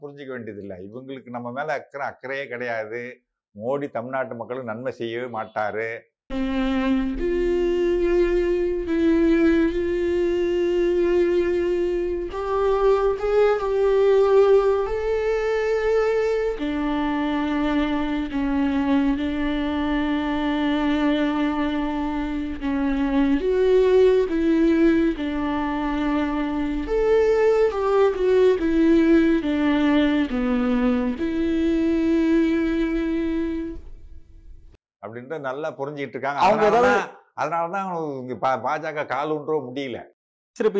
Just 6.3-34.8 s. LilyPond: \new Staff \with { instrumentName = "viola" } { \time 4/4 \tempo 4 = 70 c'4 f'2 e'4 | f'2. g'4 | gis'8 g'4. a'2 | d'2 cis'4 d'4~ |
d'2. cis'4 | fis'4 e'4 d'2 | a'4 g'8 fis'8 e'4 d'4 | b4 e'2. | }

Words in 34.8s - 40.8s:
அப்படின்ட்டு நல்லா புரிஞ்சிட்டு இருக்காங்க. அவங்க அதனால தான் இங்க பா- பாஜக கால் ஊன்றோ முடியல. சரி இப்போ